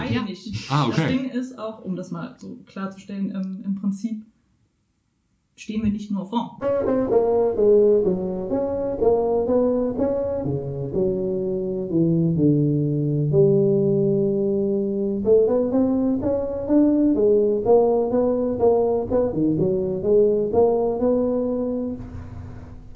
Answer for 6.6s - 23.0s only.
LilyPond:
\new Staff \with { instrumentName = "tuba" } { \time 4/4 \tempo 4 = 125 cis'8 c'8 ais4 gis4 fis4 | cis'4 ais4 b4 cis'4 | cis4 fis2 e4 | d2 g2~ |
g2 a8 b8 c'4 | cis'4 d'4 gis4 ais4 | b4 ais4 b8 dis8 fis4 | gis4 ais4 b2 | }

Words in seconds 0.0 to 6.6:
Beide Ja. nicht. Ah, okay. Das Ding ist auch, um das mal so klarzustellen, ähm, im Prinzip stehen wir nicht nur auf Frauen.